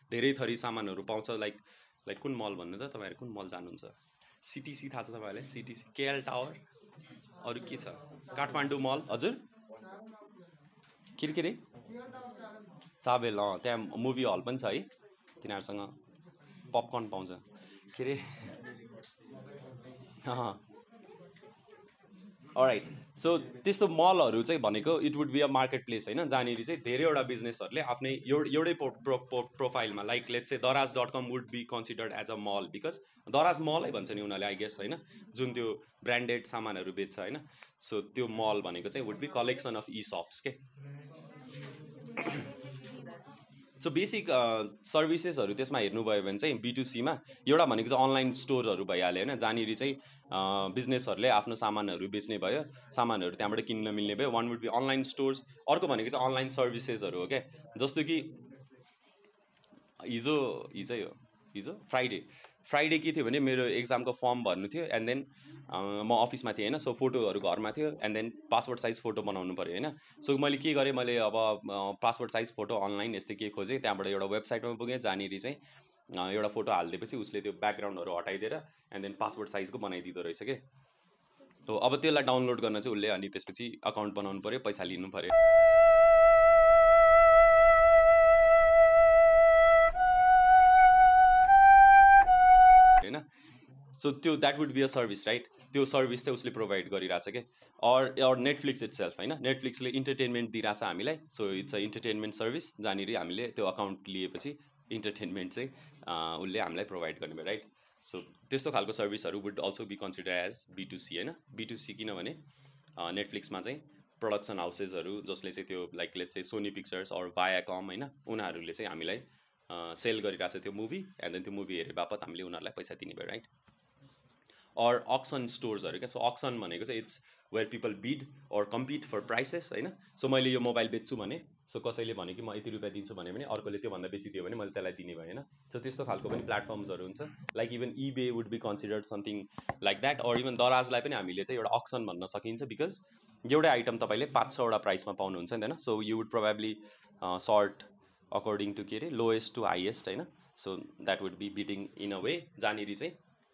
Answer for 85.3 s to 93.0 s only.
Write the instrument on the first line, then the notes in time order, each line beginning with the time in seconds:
flute
85.30 E5
89.93 F#5
91.46 G5
92.23 F#5